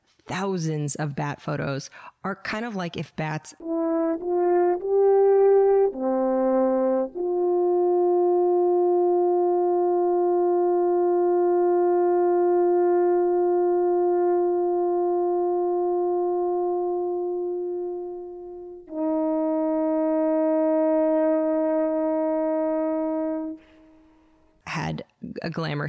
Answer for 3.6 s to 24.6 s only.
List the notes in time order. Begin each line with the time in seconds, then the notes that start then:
3.60 E4
4.20 F4
4.80 G4
5.92 C4
7.15 F4
18.87 D#4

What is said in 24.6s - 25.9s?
had a glamour